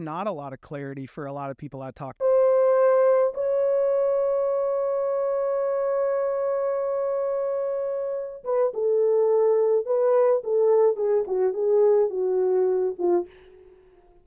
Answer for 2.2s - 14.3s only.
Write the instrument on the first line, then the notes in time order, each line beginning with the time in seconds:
horn
2.20 C5
3.34 C#5
8.44 B4
8.74 A4
9.85 B4
10.43 A4
10.96 G#4
11.27 F#4
11.53 G#4
12.10 F#4
12.98 F4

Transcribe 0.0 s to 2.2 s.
not a lot of clarity for a lot of people I talk